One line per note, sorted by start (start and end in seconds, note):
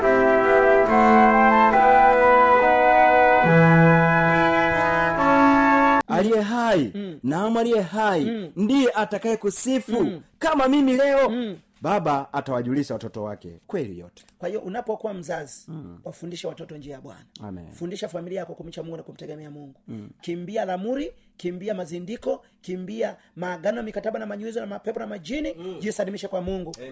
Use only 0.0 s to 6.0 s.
0.00 0.42 C4
0.00 2.57 E4
0.00 0.88 G4
0.00 0.87 E5
0.42 0.85 B3
0.87 1.72 A3
0.87 1.71 C5
0.87 1.32 F#5
1.32 1.50 G5
1.50 1.71 A5
1.71 3.44 B3
1.71 5.14 B4
1.71 2.14 G5
2.19 2.61 B5
2.60 3.46 D#4
2.60 3.46 F#5
3.44 4.30 E3
3.44 6.01 E4
3.44 5.17 G#5
4.31 4.72 E4
4.72 5.15 D#4
5.15 6.01 C#4
5.15 6.01 C#5
5.15 6.01 A5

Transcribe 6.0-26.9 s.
Aliye hai. Naam aliye hai. Ndiye atakaye kusifu kama mimi leo baba atawajulisha watoto wake kweli yote kwa hiyo unapokuwa mzazi mm. wafundishe watoto njia ya bwana fundisha familia yako kumcha mungu na kumtegemea mungu mm. kimbia lamuri kimbia mazindiko kimbia maagano ya mikataba na manyuizo na mapepo na majini mm. jisalimishe kwa mungu